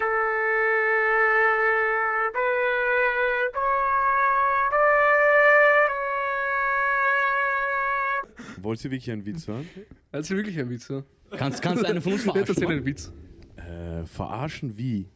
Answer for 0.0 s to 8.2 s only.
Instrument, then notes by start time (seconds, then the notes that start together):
trumpet
0.00 A4
2.34 B4
3.54 C#5
4.71 D5
5.88 C#5